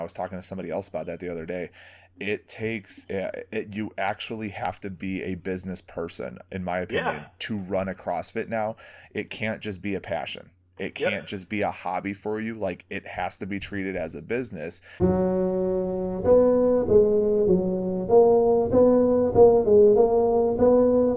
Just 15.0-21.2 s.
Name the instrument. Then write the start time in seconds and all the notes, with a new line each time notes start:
tuba
15.00 F#3
16.24 B3
16.88 G#3
17.47 F#3
18.08 A#3
18.71 B3
19.34 A#3
19.65 G#3
19.95 A#3
20.58 B3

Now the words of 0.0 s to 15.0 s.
I was talking to somebody else about that the other day. It takes it. You actually have to be a business person, in my opinion, Yeah. to run a CrossFit now. It can't just be a passion. It can't just be a hobby for you. Like it has to be treated as a business.